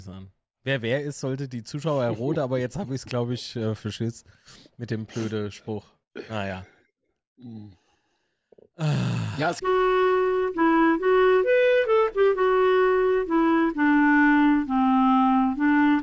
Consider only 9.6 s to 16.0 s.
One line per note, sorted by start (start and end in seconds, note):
9.61 10.53 F#4
10.54 10.98 E4
10.98 11.44 F#4
11.44 11.86 B4
11.86 12.09 A4
12.14 12.34 G4
12.34 13.26 F#4
13.26 13.72 E4
13.75 14.66 D4
14.66 15.55 C4
15.55 16.01 D4